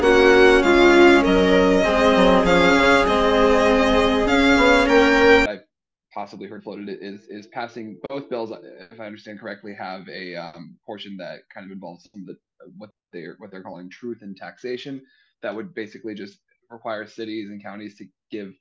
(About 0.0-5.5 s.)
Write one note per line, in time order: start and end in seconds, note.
0.00 0.61 A#3
0.00 1.84 C#4
0.00 0.62 F#4
0.00 0.62 F#5
0.62 1.24 G#3
0.62 1.22 F4
0.62 1.23 F5
1.22 1.85 F#3
1.22 1.82 A#4
1.22 2.45 D#5
1.83 2.15 G#3
1.83 2.44 C4
1.83 4.85 G#4
2.15 2.43 F#3
2.43 2.74 F3
2.43 3.06 C#4
2.43 3.05 F5
2.76 3.06 C#3
3.06 4.25 G#3
3.06 4.27 C4
3.06 4.27 D#5
4.25 4.56 C#4
4.25 5.46 C#4
4.25 4.87 F5
4.56 4.87 B3
4.85 5.46 A#3
4.85 5.46 A#4
4.85 5.46 G5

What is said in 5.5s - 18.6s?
I've possibly heard floated is is passing. Both bills if i understand correctly have a um, portion that kind of involves some of the what they're what they're calling truth in taxation that would basically just require cities and counties to give